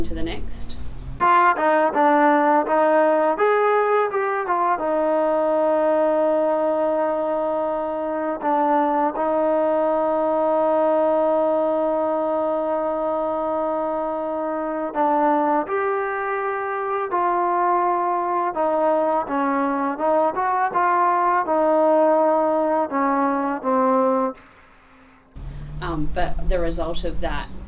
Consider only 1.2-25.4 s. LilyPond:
\new Staff \with { instrumentName = "trombone" } { \time 4/4 \tempo 4 = 83 f'8 dis'8 d'4 dis'4 gis'4 | g'8 f'8 dis'2.~ | dis'2 d'4 dis'4~ | dis'1~ |
dis'2. d'4 | g'2 f'2 | dis'4 cis'4 dis'8 fis'8 f'4 | dis'2 cis'4 c'4 | }